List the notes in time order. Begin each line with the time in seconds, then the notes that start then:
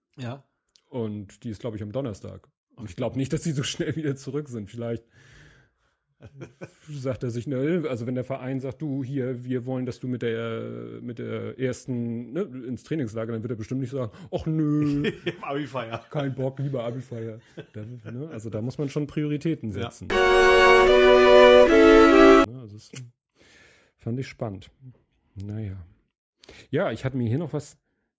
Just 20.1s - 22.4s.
20.10 A#3 F#4 C#5 F#5
20.86 B3 B4 D5
21.66 C#4 E4 A4 E5
22.10 G4